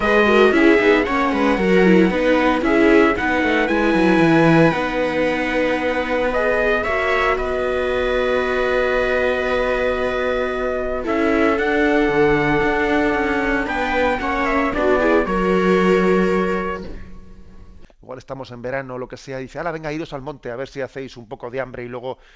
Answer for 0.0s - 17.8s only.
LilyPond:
<<
  \new Staff \with { instrumentName = "trumpet" } { \time 4/4 \tempo 4 = 114 dis''4 e''4 fis''2~ | fis''4 e''4 fis''4 gis''4~ | gis''4 fis''2. | dis''4 e''4 dis''2~ |
dis''1~ | dis''4 e''4 fis''2~ | fis''2 g''4 fis''8 e''8 | d''4 cis''2. | }
  \new Staff \with { instrumentName = "viola" } { \time 4/4 b'8 ais'8 gis'4 cis''8 b'8 ais'4 | b'4 gis'4 b'2~ | b'1~ | b'4 cis''4 b'2~ |
b'1~ | b'4 a'2.~ | a'2 b'4 cis''4 | fis'8 gis'8 ais'2. | }
  \new Staff \with { instrumentName = "viola" } { \time 4/4 gis'8 fis'8 e'8 dis'8 cis'4 fis'8 e'8 | dis'4 e'4 dis'4 e'4~ | e'4 dis'2. | gis'4 fis'2.~ |
fis'1~ | fis'4 e'4 d'2~ | d'2. cis'4 | d'8 e'8 fis'2. | }
  \new Staff \with { instrumentName = "cello" } { \time 4/4 gis4 cis'8 b8 ais8 gis8 fis4 | b4 cis'4 b8 a8 gis8 fis8 | e4 b2.~ | b4 ais4 b2~ |
b1~ | b4 cis'4 d'4 d4 | d'4 cis'4 b4 ais4 | b4 fis2. | }
>>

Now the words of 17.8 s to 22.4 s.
igual estamos en verano o lo que sea, dice, ala, venga, iros al monte a ver si hacéis un poco de hambre y luego